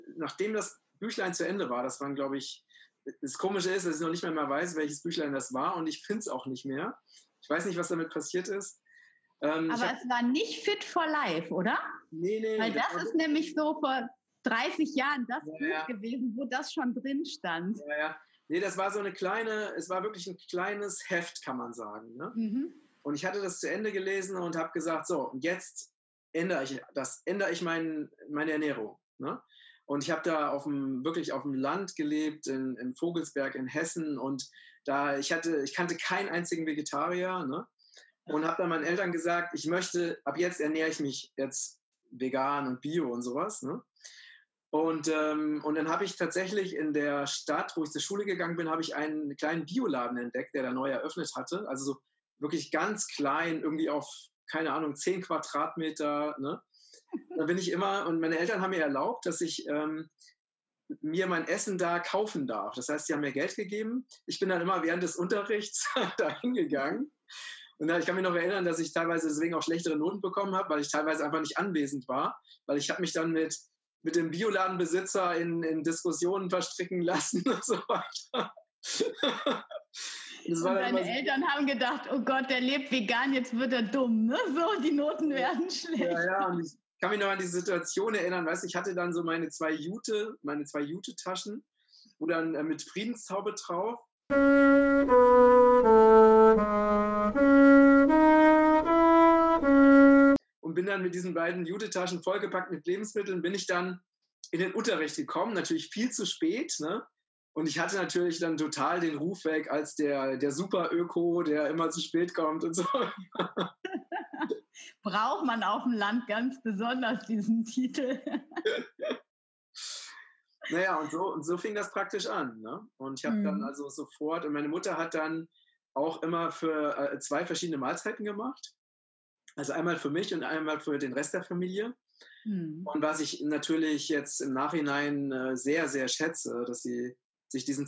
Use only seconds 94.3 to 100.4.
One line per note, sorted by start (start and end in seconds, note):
94.30 95.06 C#4
95.07 95.82 B3
95.82 96.55 A3
96.55 97.31 G#3
97.34 98.07 C#4
98.07 98.83 D#4
98.84 99.60 E4
99.61 100.36 C#4